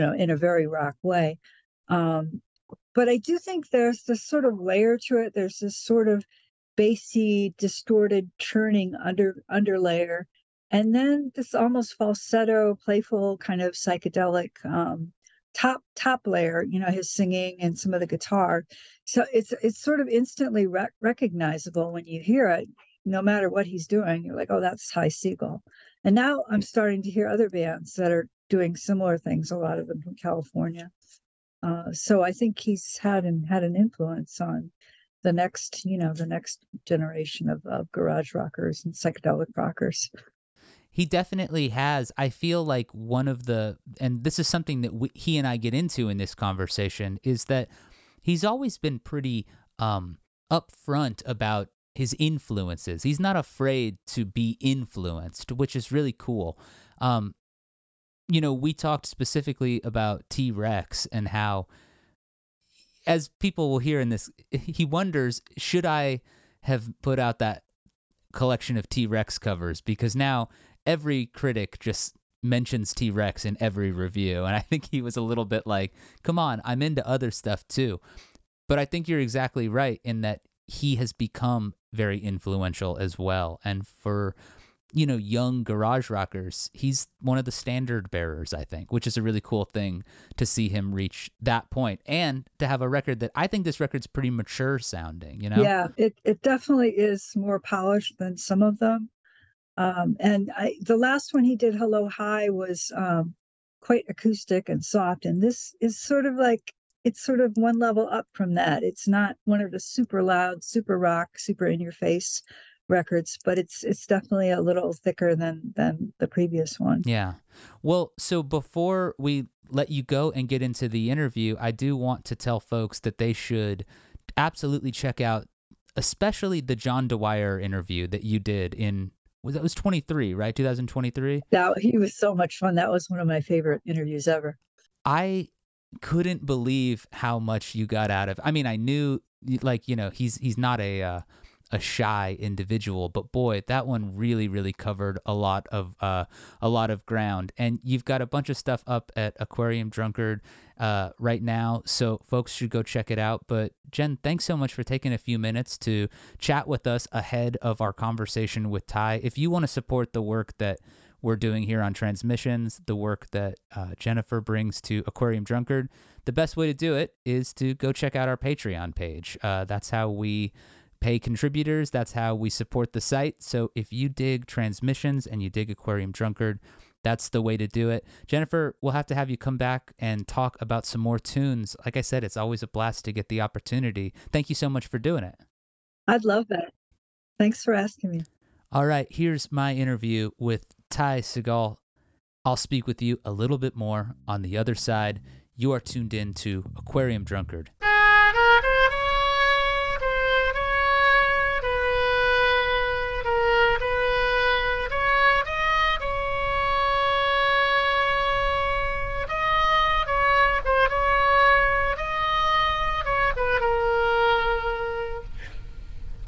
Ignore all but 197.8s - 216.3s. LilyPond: \new Staff \with { instrumentName = "oboe" } { \time 4/4 \tempo 4 = 110 gis'4 ais'8 c''8 cis''2 | c''4 cis''2 b'4~ | b'2 ais'4 b'4~ | b'4 cis''4 dis''4 cis''4~ |
cis''1~ | cis''4 dis''4. cis''4 c''8 | cis''2 dis''2 | cis''8 b'8 ais'2. | }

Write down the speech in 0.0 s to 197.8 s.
know, in a very rock way. Um, but I do think there's this sort of layer to it. There's this sort of bassy, distorted, churning under underlayer, and then this almost falsetto, playful kind of psychedelic um, top top layer. You know, his singing and some of the guitar. So it's it's sort of instantly rec- recognizable when you hear it. No matter what he's doing, you're like, oh, that's Ty Segall. And now I'm starting to hear other bands that are doing similar things. A lot of them from California. Uh, so I think he's had and had an influence on the next, you know, the next generation of, of garage rockers and psychedelic rockers. He definitely has. I feel like one of the, and this is something that we, he and I get into in this conversation, is that he's always been pretty um, upfront about his influences. He's not afraid to be influenced, which is really cool. Um, you know, we talked specifically about T Rex and how, as people will hear in this, he wonders should I have put out that collection of T Rex covers because now every critic just mentions T Rex in every review. And I think he was a little bit like, come on, I'm into other stuff too. But I think you're exactly right in that he has become very influential as well. And for you know, young garage rockers, he's one of the standard bearers, I think, which is a really cool thing to see him reach that point and to have a record that I think this record's pretty mature sounding, you know? Yeah, it, it definitely is more polished than some of them. Um, and I, the last one he did, Hello Hi, was um, quite acoustic and soft. And this is sort of like, it's sort of one level up from that. It's not one of the super loud, super rock, super in your face records, but it's it's definitely a little thicker than than the previous one. Yeah. Well, so before we let you go and get into the interview, I do want to tell folks that they should absolutely check out especially the John Dwyer interview that you did in was that was 23, right? 2023? That he was so much fun. That was one of my favorite interviews ever. I couldn't believe how much you got out of. I mean, I knew like, you know, he's he's not a uh, a shy individual but boy that one really really covered a lot of uh, a lot of ground. And you've got a bunch of stuff up at aquarium drunkard uh, right now so folks should go check it out. But jen thanks so much for taking a few minutes to chat with us ahead of our conversation with ty. If you want to support the work that we're doing here on transmissions the work that uh, jennifer brings to aquarium drunkard the best way to do it is to go check out our patreon page. Uh, that's how we pay contributors. That's how we support the site. So if you dig transmissions and you dig Aquarium Drunkard, that's the way to do it. Jennifer, we'll have to have you come back and talk about some more tunes. Like I said, it's always a blast to get the opportunity. Thank you so much for doing it. I'd love that. Thanks for asking me. All right, here's my interview with Ty Segall. I'll speak with you a little bit more on the other side. You are tuned in to Aquarium Drunkard